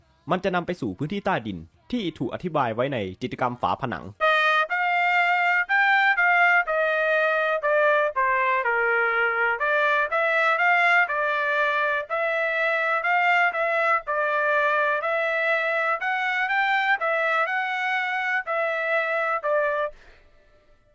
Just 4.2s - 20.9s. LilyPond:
\new Staff \with { instrumentName = "trumpet" } { \time 4/4 \tempo 4 = 122 dis''4 f''2 g''4 | f''4 dis''2 d''4 | c''4 ais'2 d''4 | e''4 f''4 d''2 |
e''2 f''4 e''4 | d''2 e''2 | fis''4 g''4 e''4 fis''4~ | fis''4 e''2 d''4 | }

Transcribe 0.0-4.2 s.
มันจะนำไปสู่พื้นที่ใต้ดินที่ถูกอธิบายไว้ในจิตรกรรมฝาผนัง